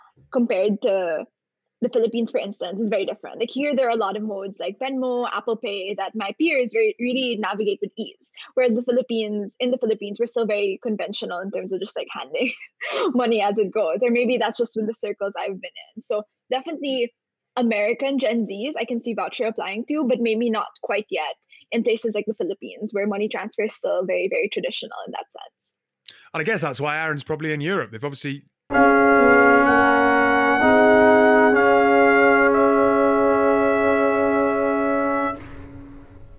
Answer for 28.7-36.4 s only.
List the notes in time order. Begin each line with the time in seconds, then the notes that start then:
28.70 C#4 G#4 F5
29.17 B3
29.65 A#3 A#4 F#5
30.60 C4 D#4 G#4
31.52 C#4 F5
32.53 E5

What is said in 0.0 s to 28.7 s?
compared to the Philippines, for instance, is very different. Like here, there are a lot of modes like Venmo, Apple Pay that my peers very, really navigate with ease. Whereas the Philippines, in the Philippines, we're still very conventional in terms of just like handing money as it goes. Or maybe that's just with the circles I've been in. So definitely American Gen Zs, I can see Vouchr applying to, but maybe not quite yet in places like the Philippines, where money transfer is still very, very traditional in that sense. And I guess that's why Aaron's probably in Europe. They've obviously,